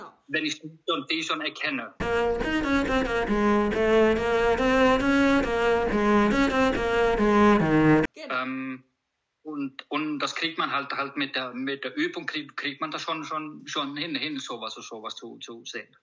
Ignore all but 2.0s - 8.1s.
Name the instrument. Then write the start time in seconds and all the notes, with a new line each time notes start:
cello
2.00 A#3
2.44 D#4
2.64 C#4
2.88 C4
3.05 A#3
3.28 G#3
3.74 A3
4.17 A#3
4.58 C4
5.00 C#4
5.43 A#3
5.91 G#3
6.31 C#4
6.50 C4
6.75 A#3
7.18 G#3
7.60 D#3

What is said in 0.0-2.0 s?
genau. Wenn ich die schon erkenne.